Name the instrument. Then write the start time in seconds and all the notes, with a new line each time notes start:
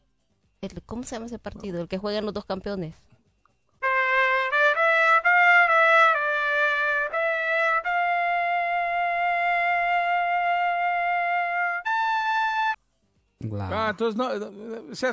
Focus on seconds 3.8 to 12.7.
trumpet
3.82 C5
4.51 D5
4.75 E5
5.23 F5
5.68 E5
6.14 D5
7.12 E5
7.84 F5
11.84 A5